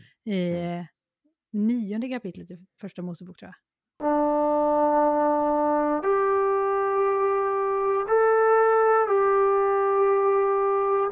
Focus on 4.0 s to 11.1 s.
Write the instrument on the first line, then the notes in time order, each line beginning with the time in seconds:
trombone
4.00 D4
6.02 G4
8.07 A4
9.07 G4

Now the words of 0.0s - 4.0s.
I eh, nionde kapitlet i första Mosebok tror jag.